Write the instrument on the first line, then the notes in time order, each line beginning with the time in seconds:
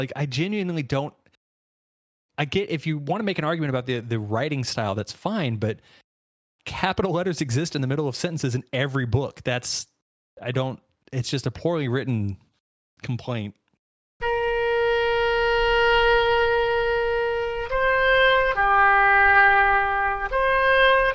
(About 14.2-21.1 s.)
oboe
14.21 A#4
17.70 C5
18.55 G4
20.31 C5